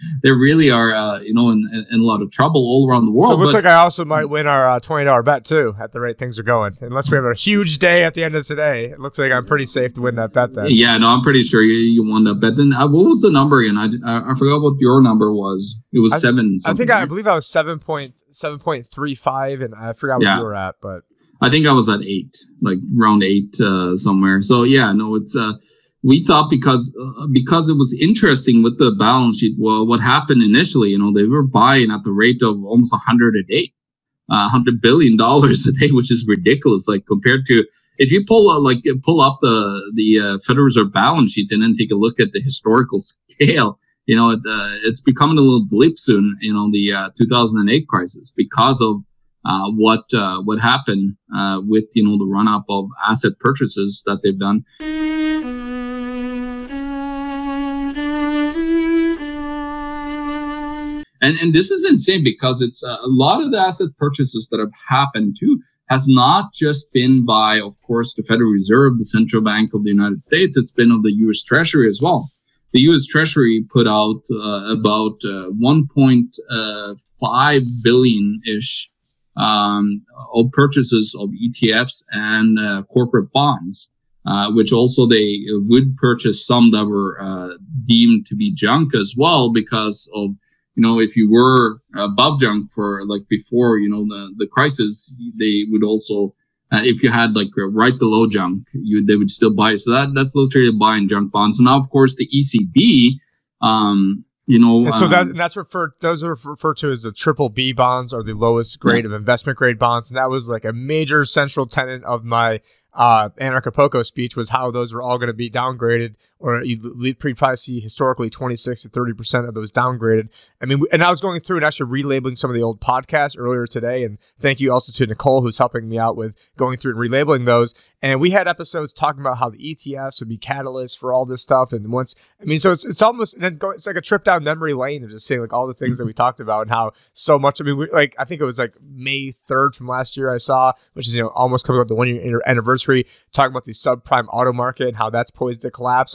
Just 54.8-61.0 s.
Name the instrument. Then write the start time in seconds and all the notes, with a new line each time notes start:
viola
54.80 D#4
55.42 B3
56.69 C#4
57.95 D4
58.54 E4
59.18 D4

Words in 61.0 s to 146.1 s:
and, and this is insane because it's uh, a lot of the asset purchases that have happened too has not just been by, of course, the Federal Reserve, the central bank of the United States. It's been of the U.S. Treasury as well. The U.S. Treasury put out uh, about uh, 1.5 uh, ish um, of purchases of ETFs and corporate bonds. Uh, which also they would purchase some that were uh, deemed to be junk as well because of you know, if you were above junk for like before, you know, the, the crisis, they would also, uh, if you had like right below junk, you they would still buy. So that that's literally buying junk bonds. So now, of course, the ECB, um, you know, and so um, that that's referred those are referred to as the triple B bonds or the lowest grade yeah. of investment grade bonds, and that was like a major central tenet of my uh, Anarchapulco speech was how those were all going to be downgraded, or you probably see historically 26 to 30 percent of those downgraded. I mean, and I was going through and actually relabeling some of the old podcasts earlier today, and thank you also to Nicole who's helping me out with going through and relabeling those. And we had episodes talking about how the ETFs would be catalysts for all this stuff, and once I mean, so it's it's almost and then go, it's like a trip down memory lane of just seeing like all the things that we talked about and how so much. I mean, we, like I think it was like May 3rd from last year I saw, which is you know almost coming up the one year anniversary talking about the subprime auto market and how that's poised to collapse.